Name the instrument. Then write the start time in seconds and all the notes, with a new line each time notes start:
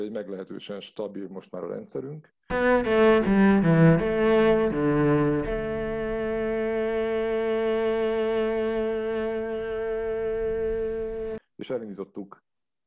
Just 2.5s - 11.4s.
cello
2.50 B3
2.85 A3
3.26 G3
3.62 E3
3.99 A3
4.70 D3
5.45 A3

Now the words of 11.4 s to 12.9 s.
és elindítottuk